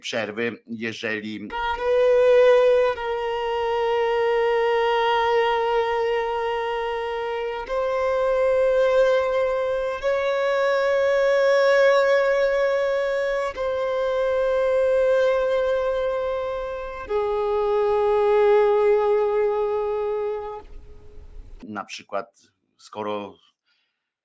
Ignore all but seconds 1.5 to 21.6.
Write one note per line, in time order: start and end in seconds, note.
1.50 1.78 A#4
1.78 2.95 B4
2.95 7.66 A#4
7.67 10.01 C5
10.01 13.54 C#5
13.55 17.07 C5
17.07 20.60 G#4